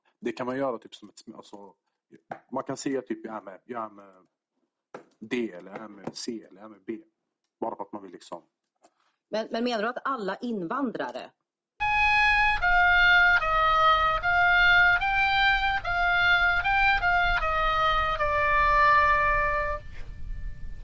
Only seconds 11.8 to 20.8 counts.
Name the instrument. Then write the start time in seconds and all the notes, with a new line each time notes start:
oboe
11.80 G#5
12.61 F5
13.40 D#5
14.22 F5
14.99 G5
15.83 F5
16.63 G5
17.00 F5
17.40 D#5
18.18 D5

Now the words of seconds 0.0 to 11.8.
Det kan man göra typ som ett... Alltså, man kan säga typ jag är med, jag är med D eller jag är med C eller jag är med B. Bara för att man vill liksom... Men, men menar du att alla invandrare